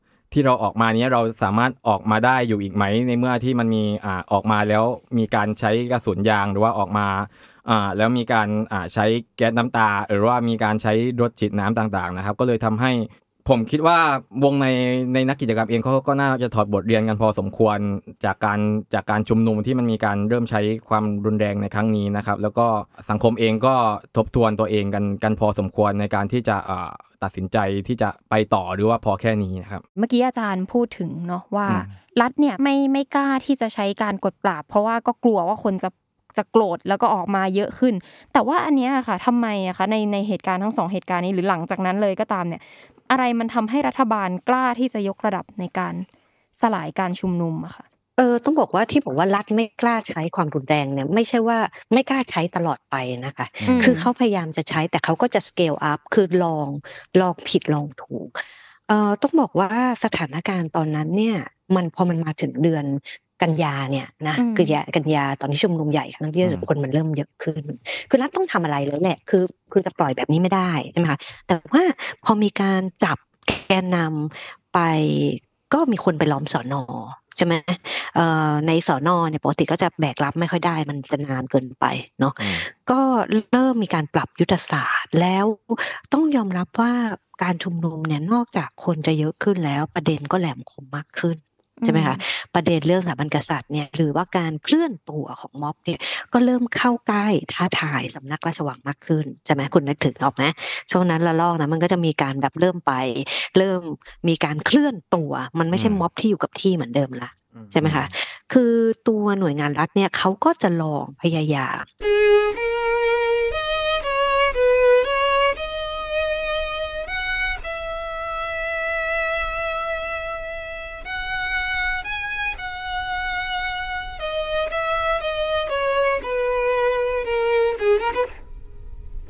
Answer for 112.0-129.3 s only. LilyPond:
\new Staff \with { instrumentName = "violin" } { \time 4/4 \tempo 4 = 118 gis'4 ais'2 dis''4 | cis''4 b'4 cis''4 dis''4~ | dis''2 fis''4 e''4~ | e''1~ |
e''4.~ e''16 fis''2 gis''16~ | gis''8. fis''2.~ fis''16 | dis''4 e''4 dis''4 cis''4 | b'2 ais'4 gis'8 ais'16 b'16 | }